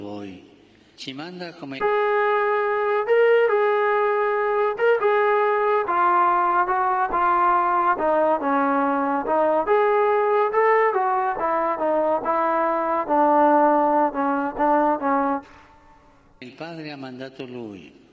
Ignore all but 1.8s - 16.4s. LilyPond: \new Staff \with { instrumentName = "trombone" } { \time 4/4 \tempo 4 = 141 gis'2. ais'4 | gis'2. ais'8 gis'8~ | gis'4. f'2 fis'8~ | fis'8 f'2 dis'4 cis'8~ |
cis'4. dis'4 gis'4.~ | gis'8 a'4 fis'4 e'4 dis'8~ | dis'8 e'2 d'4.~ | d'4 cis'4 d'4 cis'4 | }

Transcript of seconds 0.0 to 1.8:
voi. Ci manda come